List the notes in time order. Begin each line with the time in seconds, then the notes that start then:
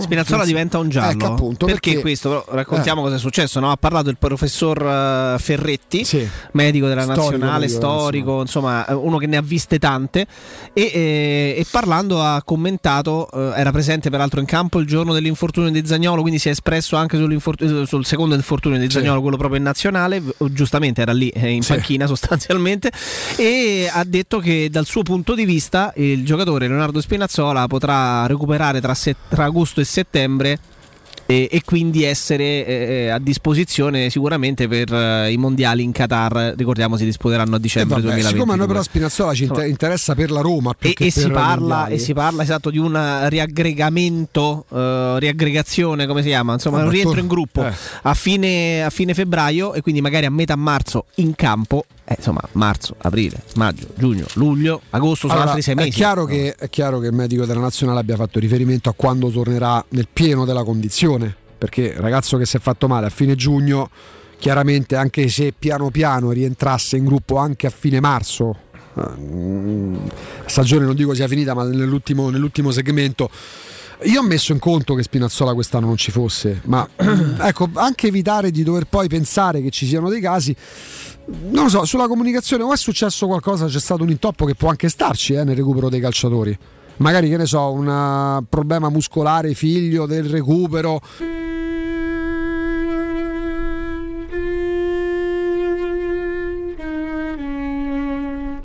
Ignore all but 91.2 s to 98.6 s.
91.20 E4
94.29 F4
96.77 D#4
97.37 C#4